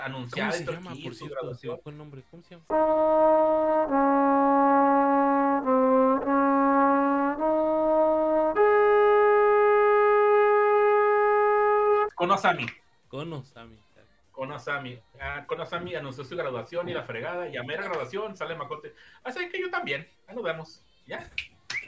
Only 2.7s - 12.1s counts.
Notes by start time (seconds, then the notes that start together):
2.70 D#4
3.88 C#4
5.63 C4
6.22 C#4
7.38 D#4
8.55 G#4